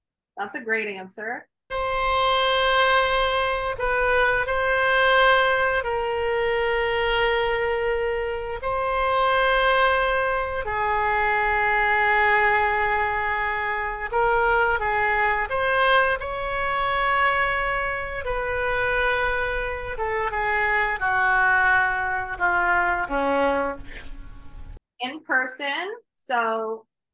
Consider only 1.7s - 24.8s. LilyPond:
\new Staff \with { instrumentName = "oboe" } { \time 4/4 \tempo 4 = 87 c''2. b'4 | c''2 ais'2~ | ais'2 c''2~ | c''4 gis'2.~ |
gis'2 ais'4 gis'4 | c''4 cis''2. | b'2~ b'8 a'8 gis'4 | fis'2 f'4 cis'4 | }